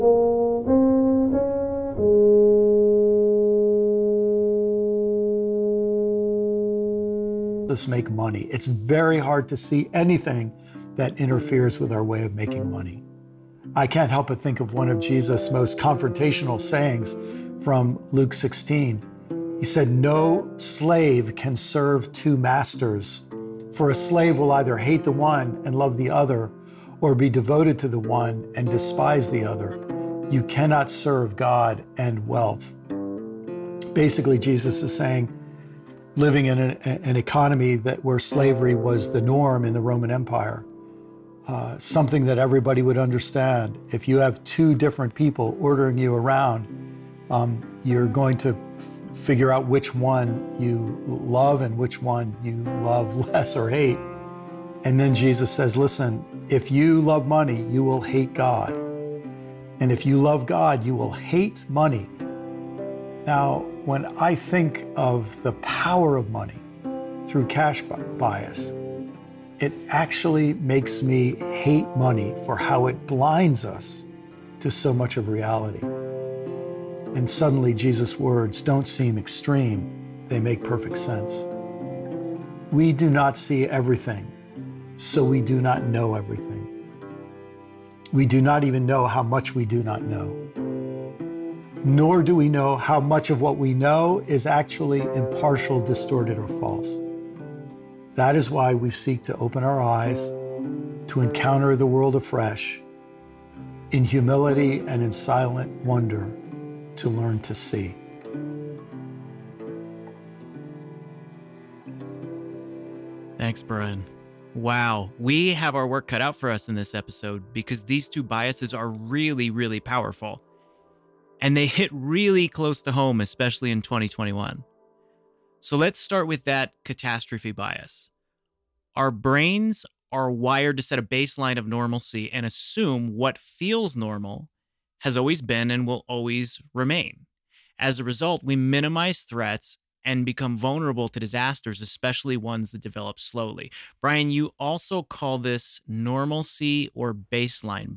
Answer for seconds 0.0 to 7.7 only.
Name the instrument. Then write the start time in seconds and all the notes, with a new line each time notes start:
tuba
0.00 A#3
0.66 C4
1.31 C#4
1.97 G#3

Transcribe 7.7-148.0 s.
us make money. It's very hard to see anything that interferes with our way of making money. I can't help but think of one of Jesus' most confrontational sayings from Luke 16. He said, No slave can serve two masters, for a slave will either hate the one and love the other, or be devoted to the one and despise the other. You cannot serve God and wealth. Basically, Jesus is saying, living in an, an economy that where slavery was the norm in the Roman Empire, uh, something that everybody would understand. If you have two different people ordering you around, um, you're going to f- figure out which one you love and which one you love less or hate. And then Jesus says, Listen, if you love money, you will hate God. And if you love God, you will hate money. Now, when I think of the power of money through cash bias, it actually makes me hate money for how it blinds us to so much of reality. And suddenly, Jesus' words don't seem extreme, they make perfect sense. We do not see everything, so we do not know everything. We do not even know how much we do not know. Nor do we know how much of what we know is actually impartial, distorted, or false. That is why we seek to open our eyes to encounter the world afresh, in humility and in silent wonder to learn to see. Thanks, Brian. Wow, we have our work cut out for us in this episode because these two biases are really, really powerful. And they hit really close to home, especially in 2021. So let's start with that catastrophe bias. Our brains are wired to set a baseline of normalcy and assume what feels normal has always been and will always remain. As a result, we minimize threats and become vulnerable to disasters, especially ones that develop slowly. Brian, you also call this normalcy or baseline